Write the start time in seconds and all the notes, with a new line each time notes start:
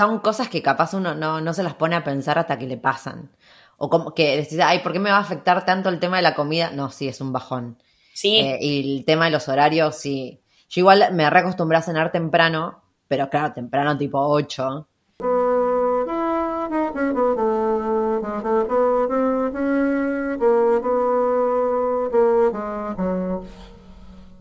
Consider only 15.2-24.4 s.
15.20 B3
16.05 E4
16.69 D#4
16.94 C#4
17.14 B3
17.35 A3
18.21 G#3
18.42 A3
18.68 B3
19.08 C4
19.52 C#4
20.39 A#3
20.81 B3
22.11 A#3
22.51 G#3
22.97 F#3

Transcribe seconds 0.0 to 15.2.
Son cosas que capaz uno no, no se las pone a pensar hasta que le pasan. O como que decís, ay, ¿por qué me va a afectar tanto el tema de la comida? No, sí, es un bajón. Sí. Eh, y el tema de los horarios, sí. Yo igual me reacostumbré a cenar temprano, pero claro, temprano tipo 8.